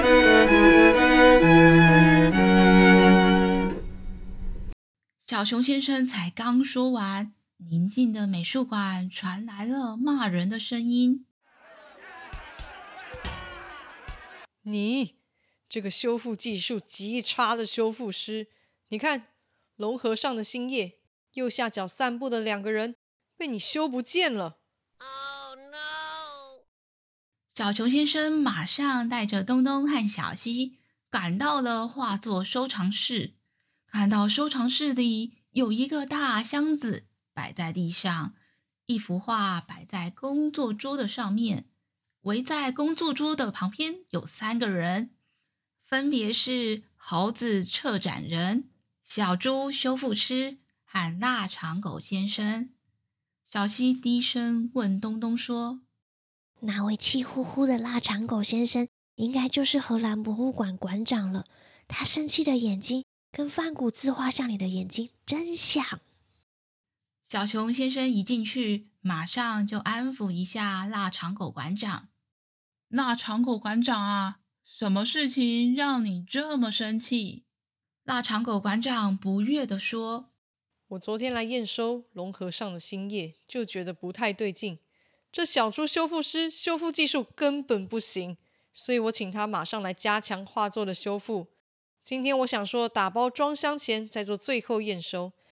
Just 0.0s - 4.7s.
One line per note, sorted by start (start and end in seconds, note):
0.00 0.23 B3
0.00 0.48 D#4
0.00 2.31 B4
0.00 0.47 F#5
0.23 0.46 A3
0.47 0.71 G#3
0.47 0.94 E4
0.47 0.93 G#5
0.71 0.94 A3
0.94 1.40 B3
0.94 1.38 D#4
0.94 1.41 F#5
1.38 2.31 E3
1.38 1.84 E4
1.38 2.31 G#5
1.86 2.32 D#4
2.31 3.69 F#3
2.31 3.71 C#4
2.31 3.72 A#4
2.31 3.69 F#5